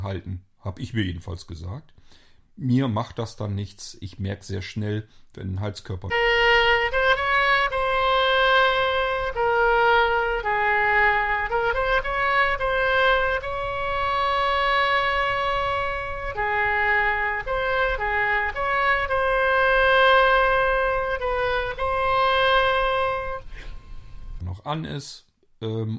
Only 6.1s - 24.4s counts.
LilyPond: \new Staff \with { instrumentName = "oboe" } { \time 4/4 \tempo 4 = 111 ais'4. c''8 cis''4 c''4~ | c''2 ais'2 | gis'2 ais'8 c''8 cis''4 | c''4. cis''2~ cis''8~ |
cis''2. gis'4~ | gis'4 c''4 gis'4 cis''4 | c''1 | b'4 c''2. | }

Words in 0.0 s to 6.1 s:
halten? Hab ich mir jedenfalls gesagt. Mir macht das dann nichts. Ich merke sehr schnell, wenn ein Heizkörper